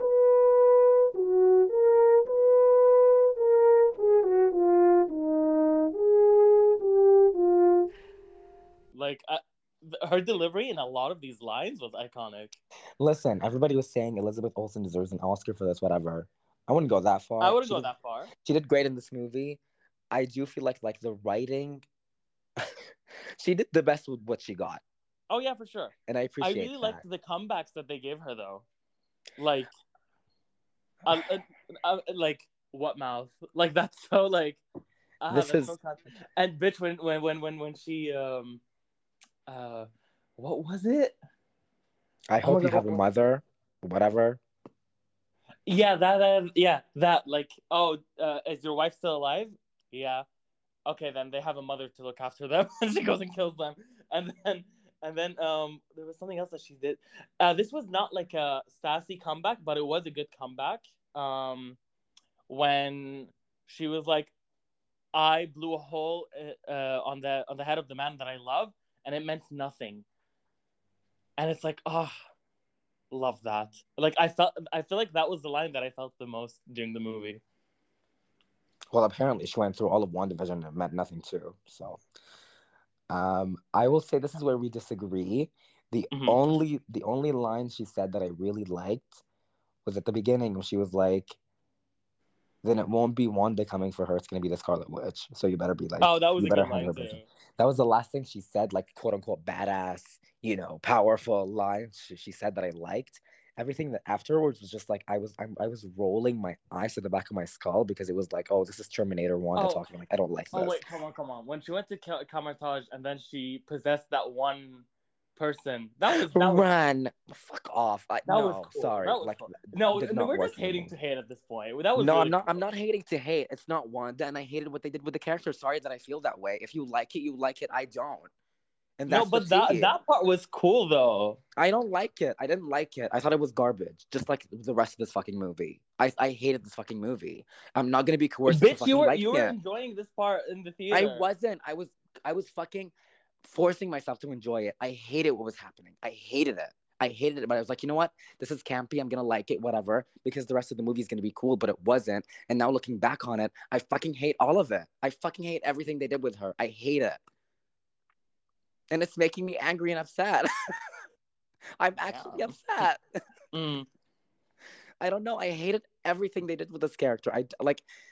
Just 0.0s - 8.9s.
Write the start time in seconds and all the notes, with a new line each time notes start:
0.00 B4
1.14 F#4
1.69 A#4
2.26 B4
3.36 A#4
3.98 G#4
4.23 F#4
4.51 F4
5.08 D#4
5.93 G#4
6.80 G4
7.33 F4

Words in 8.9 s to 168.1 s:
Like I, her delivery in a lot of these lines was iconic. listen everybody was saying Elizabeth Olsen deserves an Oscar for this whatever I wouldn't go that far I wouldn't She go did- that far. she did great in this movie. I do feel like like the writing, she did the best with what she got, Oh yeah, for sure. and I appreciate I really that. liked the comebacks that they gave her though. Like, uh, uh, uh, like what mouth? Like that's so like. Uh, This is- so and bitch when when when when when she um, uh, what was it? I Oh hope you have a mother, whatever. Yeah, that uh, yeah that like oh uh, is your wife still alive? Yeah. Okay, then they have a mother to look after them, and she goes and kills them, and then and then um there was something else that she did. Uh, this was not like a sassy comeback, but it was a good comeback. Um, when she was like, "I blew a hole uh, uh, on the on the head of the man that I love, and it meant nothing," and it's like, oh, love that. Like I felt, I feel like that was the line that I felt the most during the movie. Well, apparently she went through all of WandaVision and it meant nothing too. So, um, I will say this is where we disagree. The Mhm. only the only line she said that I really liked was at the beginning when she was like, "Then it won't be Wanda coming for her; it's gonna be the Scarlet Witch. So you better be like, Oh, that was a better good line too. that was the last thing she said, like quote unquote badass, you know, powerful line she, she said that I liked. Everything that afterwards was just like I was I'm, I was rolling my eyes to the back of my skull because it was like, oh, this is Terminator Wanda Oh. talking. Like I don't like oh, this. Oh wait, come on, come on. When she went to Ka- Kamar-Taj and then she possessed that one person, that was that was Run, fuck off. I, That no, was cool. sorry. That was like cool. no. no we're just hating to hate at this point. That was no, really I'm not. I'm not hating to hate. It's not Wanda, and I hated what they did with the character. Sorry that I feel that way. If you like it, you like it. I don't. And No, but that that part was cool though. I don't like it. I didn't like it. I thought it was garbage, just like the rest of this fucking movie. I I hated this fucking movie. I'm not gonna be coerced. Bitch, you were you were it. enjoying this part in the theater. I wasn't. I was. I was fucking forcing myself to enjoy it. I hated what was happening. I hated it. I hated it, but I was like, you know what? This is campy. I'm gonna like it, whatever, because the rest of the movie is gonna be cool, but it wasn't. And now looking back on it, I fucking hate all of it. I fucking hate everything they did with her. I hate it. And it's making me angry and upset. I'm actually Yeah. upset. Mm. I don't know. I hated everything they did with this character. I like